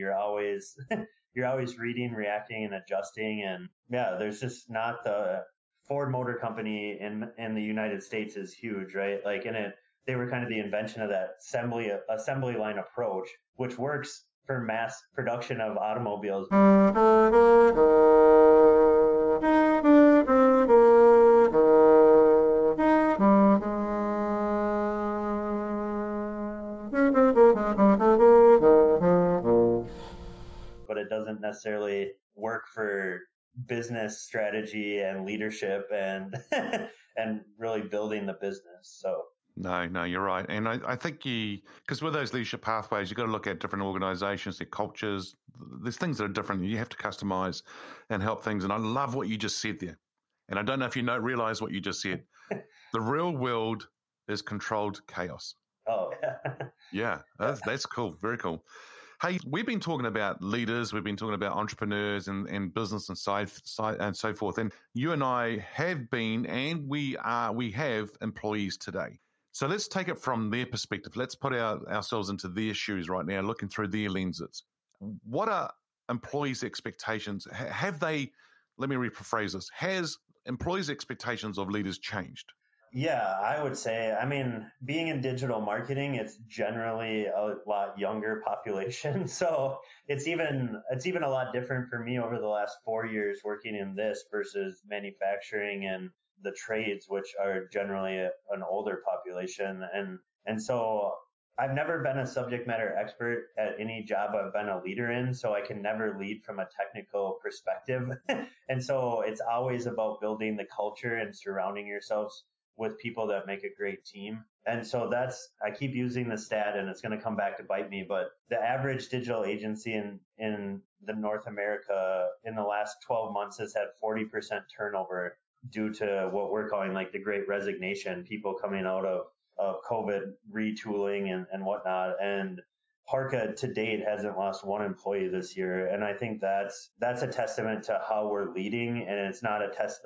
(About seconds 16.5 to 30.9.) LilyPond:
\new Staff \with { instrumentName = "bassoon" } { \time 4/4 \tempo 4 = 144 g4 a4 ais4 dis4~ | dis2. dis'4 | d'4 c'4 ais2 | dis2. dis'4 |
g4 gis2.~ | gis1~ | gis4 cis'8 c'8 ais8 gis8 g8 a8 | ais4 dis4 f4 ais,4 | }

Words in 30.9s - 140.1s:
but it doesn't necessarily work for business strategy and leadership and and really building the business. So no, no, you're right, and I, I think you because with those leadership pathways, you've got to look at different organisations, their cultures. There's things that are different. You have to customize and help things. And I love what you just said there. And I don't know if you know realize what you just said. the real world is controlled chaos. Oh, yeah, yeah, that's that's cool. Very cool. Hey, we've been talking about leaders, we've been talking about entrepreneurs and, and business and side, side and so forth. And you and I have been and we are we have employees today. So let's take it from their perspective. Let's put our, ourselves into their shoes right now, looking through their lenses. What are employees' expectations? Have they, let me rephrase this, has employees' expectations of leaders changed? Yeah, I would say, I mean, being in digital marketing, it's generally a lot younger population. So it's even, it's even a lot different for me over the last four years working in this versus manufacturing and the trades, which are generally an older population. And, and so I've never been a subject matter expert at any job I've been a leader in, so I can never lead from a technical perspective. and so it's always about building the culture and surrounding yourselves with people that make a great team. And so that's, I keep using the stat and it's going to come back to bite me, but the average digital agency in, in the North America in the last 12 months has had 40% turnover due to what we're calling like the great resignation, people coming out of, of COVID retooling and, and whatnot. And Parqa to date hasn't lost one employee this year. And I think that's, that's a testament to how we're leading. And it's not a test,